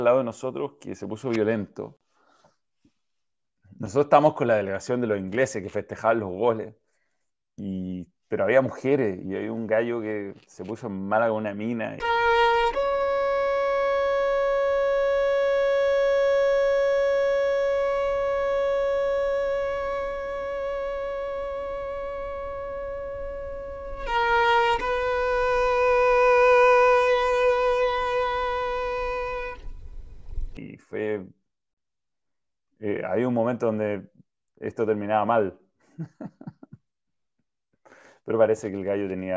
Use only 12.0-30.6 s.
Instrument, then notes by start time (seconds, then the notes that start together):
violin
12.00 A#4
12.74 C#5
24.06 A#4
24.79 B4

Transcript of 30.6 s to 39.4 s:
y fue... Eh, había un momento donde esto terminaba mal. pero parece que el gallo tenía